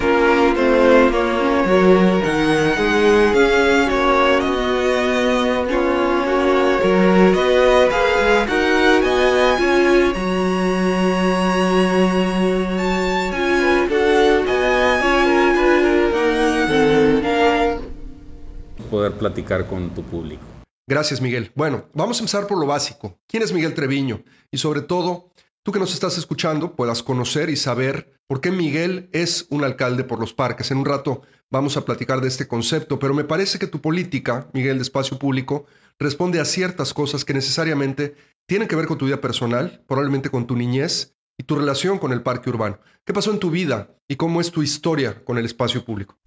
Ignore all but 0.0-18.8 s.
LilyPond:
<<
  \new Staff \with { instrumentName = "violin" } { \time 4/4 \tempo 4 = 108 ais'4 c''4 cis''2 | fis''2 f''4 cis''4 | dis''2~ dis''16 cis''4.~ cis''16~ | cis''4~ cis''16 dis''4 f''4 fis''8.~ |
fis''16 gis''2 ais''4.~ ais''16~ | ais''2. a''4 | gis''4 fis''4 gis''2~ | gis''4 fis''2 f''4 | }
  \new Staff \with { instrumentName = "violin" } { \time 4/4 f'2. ais'4~ | ais'4 gis'2 fis'4~ | fis'2~ fis'16 f'4 fis'8.~ | fis'16 ais'4 b'2 ais'8.~ |
ais'16 dis''4 cis''2~ cis''8.~ | cis''1~ | cis''8 b'8 a'4 dis''4 cis''8 ais'8 | b'8 ais'4. a'4 ais'4 | }
  \new Staff \with { instrumentName = "viola" } { \time 4/4 cis'4 c'4 ais8 cis'8 fis'4 | dis'2 cis'2~ | cis'16 b2 cis'4.~ cis'16~ | cis'16 fis'2 gis'4 fis'8.~ |
fis'4~ fis'16 f'4 fis'4.~ fis'16~ | fis'1 | f'4 fis'2 f'4~ | f'4 ais4 c'4 d'4 | }
  \new Staff \with { instrumentName = "cello" } { \time 4/4 ais4 a4 ais4 fis4 | dis4 gis4 cis'4 ais4 | b2.~ b16 ais8.~ | ais16 fis4 b4 ais8 gis8 dis'8.~ |
dis'16 b4 cis'4 fis4.~ fis16~ | fis1 | cis'4 d'4 b4 cis'4 | d'4 dis'4 dis4 ais4 | }
>>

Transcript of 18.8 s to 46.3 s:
poder platicar con tu público. Gracias, Miguel. Bueno, vamos a empezar por lo básico. ¿Quién es Miguel Treviño? Y sobre todo, tú que nos estás escuchando puedas conocer y saber por qué Miguel es un alcalde por los parques. En un rato vamos a platicar de este concepto, pero me parece que tu política, Miguel, de espacio público, responde a ciertas cosas que necesariamente tienen que ver con tu vida personal, probablemente con tu niñez y tu relación con el parque urbano. ¿Qué pasó en tu vida y cómo es tu historia con el espacio público?